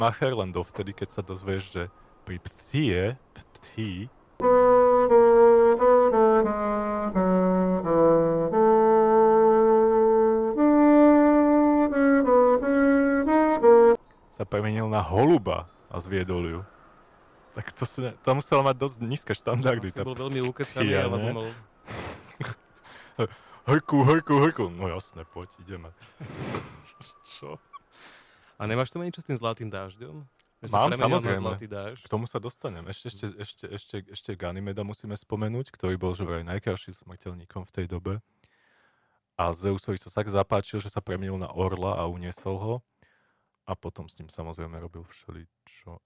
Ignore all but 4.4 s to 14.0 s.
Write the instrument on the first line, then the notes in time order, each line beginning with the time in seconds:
bassoon
4.40 B3
5.08 A#3
5.78 B3
6.10 A3
6.43 G#3
7.14 F#3
7.83 E3
8.50 A3
10.54 D4
11.90 C#4
12.23 B3
12.60 C#4
13.25 D#4
13.61 A#3